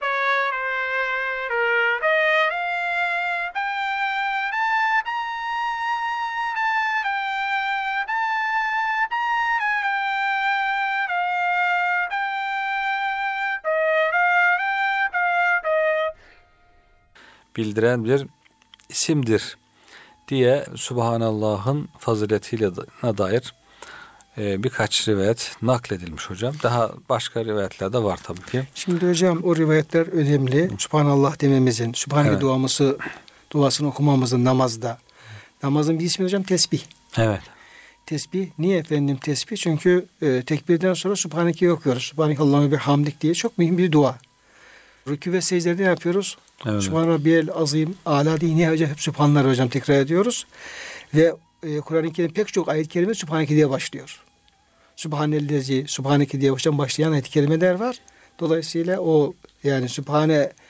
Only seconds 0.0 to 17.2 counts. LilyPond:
\new Staff \with { instrumentName = "trumpet" } { \time 4/4 \tempo 4 = 119 cis''4 c''2 ais'4 | dis''4 f''2 g''4~ | g''4 a''4 ais''2~ | ais''4 a''4 g''2 |
a''2 ais''4 gis''8 g''8~ | g''2 f''2 | g''2. dis''4 | f''4 g''4 f''4 dis''4 | }